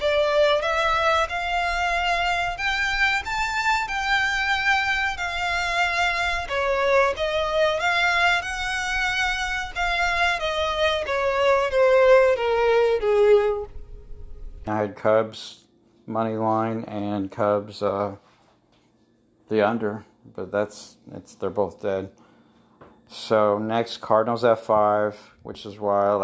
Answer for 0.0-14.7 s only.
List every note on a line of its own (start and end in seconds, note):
0.00 0.61 D5
0.61 1.27 E5
1.29 2.57 F5
2.57 3.23 G5
3.25 3.87 A5
3.87 5.17 G5
5.17 6.47 F5
6.48 7.13 C#5
7.17 7.80 D#5
7.80 8.41 F5
8.41 9.72 F#5
9.75 10.39 F5
10.39 11.04 D#5
11.06 11.70 C#5
11.70 12.36 C5
12.36 12.99 A#4
12.99 13.65 G#4